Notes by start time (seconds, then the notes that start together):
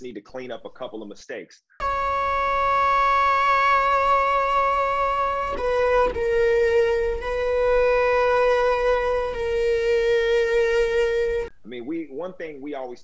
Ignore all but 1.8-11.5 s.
1.80 C#5
5.57 B4
6.14 A#4
7.21 B4
9.33 A#4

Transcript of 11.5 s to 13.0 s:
I mean, we one thing we always